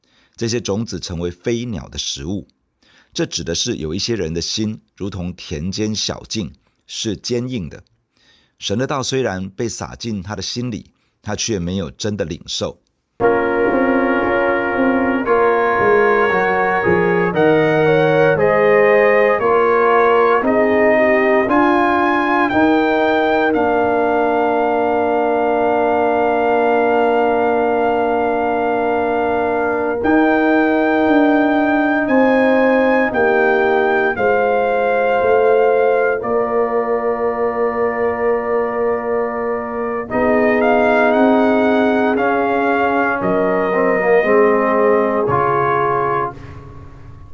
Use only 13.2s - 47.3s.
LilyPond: <<
  \new Staff \with { instrumentName = "trumpet" } { \time 4/4 \tempo 4 = 58 ais'2 cis''2 | fis''4 dis''4 cis''4 dis''4 | gis''4 g''4 f''2~ | f''1~ |
f''16 g''2 gis''4 g''8.~ | g''16 f''2 d''4.~ d''16~ | d''2 dis''8 f''8 fis''4 | f''4 dis''2 cis''4 | }
  \new Staff \with { instrumentName = "horn" } { \time 4/4 f'2 ais'2 | dis''8 cis''8 c''4 ais'4 gis'8 g'8 | f'4 ais'2.~ | ais'1~ |
ais'2~ ais'16 c''4 g'8.~ | g'16 c''2 ais'4.~ ais'16~ | ais'2 gis'2~ | gis'4 ais'4 gis'2 | }
  \new Staff \with { instrumentName = "trombone" } { \time 4/4 cis'2 f'4 fis'8 gis'8 | ais'4 gis'4 f'4 dis'4 | f'4 dis'4 d'2~ | d'1~ |
d'16 dis'2.~ dis'8.~ | dis'16 f'2.~ f'8.~ | f'2 dis'2 | cis'4. c'16 ais16 c'4 f'4 | }
  \new Staff \with { instrumentName = "tuba" } { \time 4/4 ais8 c'8 cis'8 c'8 ais8 gis8 fis8 f8 | dis4 gis4 ais4 c'4 | d'4 dis'4 ais2~ | ais1~ |
ais16 dis'4 d'4 c'4 ais8.~ | ais16 gis4 a4 ais4.~ ais16~ | ais2 b4 c'4 | cis'4 fis4 gis4 cis4 | }
>>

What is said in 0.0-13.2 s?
这些种子成为飞鸟的食物。这指的是有一些人的心，如同田间小径，是坚硬的。神的道虽然被撒进他的心里，他却没有真的领受。